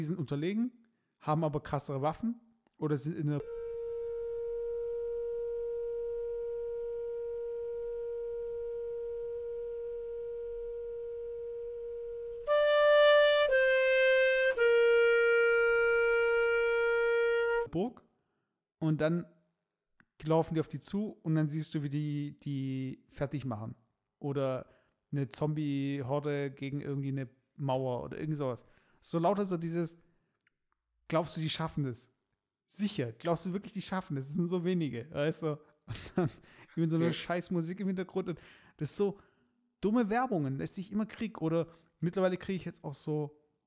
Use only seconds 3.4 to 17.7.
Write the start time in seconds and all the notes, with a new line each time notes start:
3.40 A#4
12.46 D5
13.49 C5
14.56 A#4